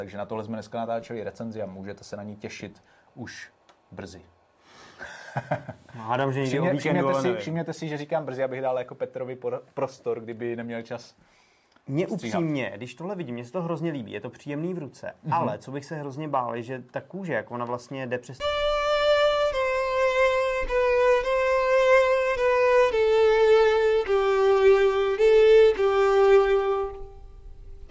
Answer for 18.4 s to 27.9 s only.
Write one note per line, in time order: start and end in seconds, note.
18.40 19.52 D5
19.52 20.65 C5
20.68 21.24 B4
21.24 22.36 C5
22.36 22.92 B4
22.92 24.05 A4
24.06 25.18 G4
25.18 25.74 A4
25.77 26.90 G4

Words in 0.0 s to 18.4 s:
Takže na tohle jsme dneska natáčeli recenzi a můžete se na ní těšit už brzy. Hádám, že někdy o Všimně, víkendu, všimněte, ale si, všimněte si, že říkám brzy, abych dal jako Petrovi por- prostor, kdyby neměl čas. Mně stříhat. upřímně, když tohle vidím, mně se to hrozně líbí, je to příjemný v ruce, Mhm. ale co bych se hrozně bál, je, že ta kůže, jak ona vlastně jde přes